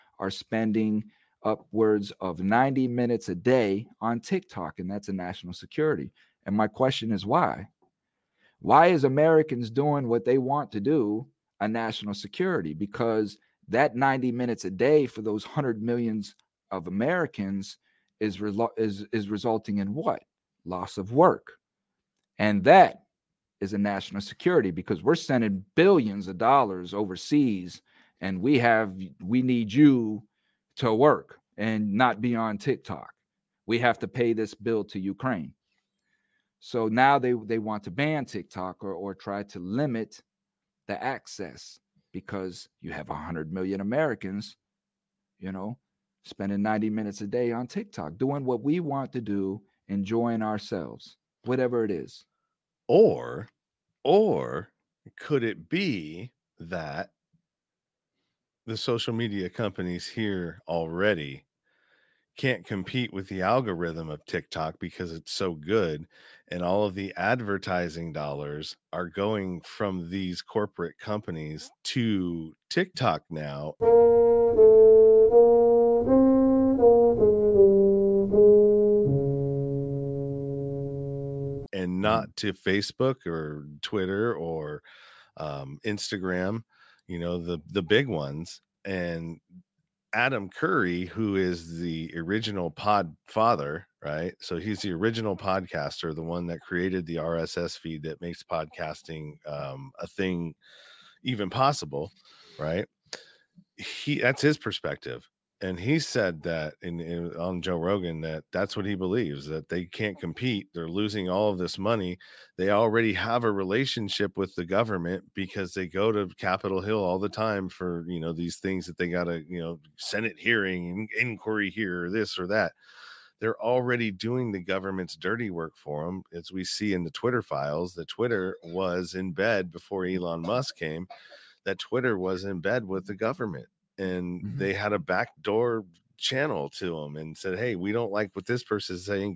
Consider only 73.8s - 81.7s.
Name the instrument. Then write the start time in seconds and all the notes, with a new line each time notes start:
tuba
73.81 A#3
74.55 A3
75.30 A#3
76.07 C4
76.78 A#3
77.19 G#3
77.54 G3
78.31 G#3
79.05 C#3